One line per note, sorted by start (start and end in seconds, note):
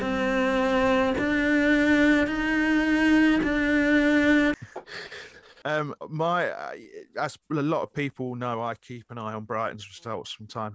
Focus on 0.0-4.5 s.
0.00 1.13 C4
1.18 2.26 D4
2.26 3.40 D#4
3.43 4.54 D4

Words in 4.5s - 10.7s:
Um, my, uh, as a lot of people know, I keep an eye on Brighton's results from time